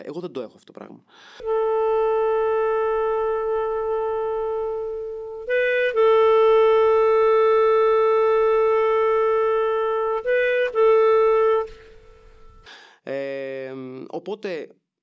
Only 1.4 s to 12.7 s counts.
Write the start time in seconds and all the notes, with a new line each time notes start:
1.40 A4
5.47 B4
5.93 A4
10.24 B4
10.73 A4